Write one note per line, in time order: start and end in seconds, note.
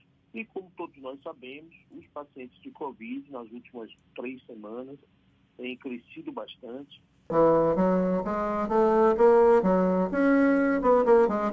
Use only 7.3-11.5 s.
7.30 7.75 E3
7.75 8.22 F#3
8.24 8.68 G#3
8.68 9.15 A3
9.17 9.62 A#3
9.62 10.09 F#3
10.11 10.81 C#4
10.81 11.05 B3
11.05 11.27 A#3
11.27 11.51 G#3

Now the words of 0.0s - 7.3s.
E como todos nós sabemos, os pacientes de Covid nas últimas três semanas têm crescido bastante.